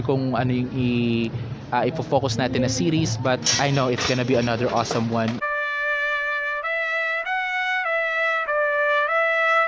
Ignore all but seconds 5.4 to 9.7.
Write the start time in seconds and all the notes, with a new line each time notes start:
5.40 D5
6.62 E5
7.25 F#5
7.85 E5
8.46 D5
9.08 E5